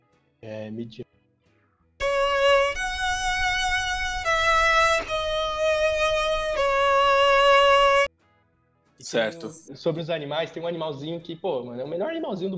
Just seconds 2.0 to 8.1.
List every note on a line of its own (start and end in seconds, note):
2.00 2.75 C#5
2.75 4.24 F#5
4.24 5.00 E5
5.08 6.56 D#5
6.56 8.07 C#5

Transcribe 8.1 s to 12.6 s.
Certo. o- sobre os animais, tem um animalzinho que, pô, mano, é o melhor animalzinho do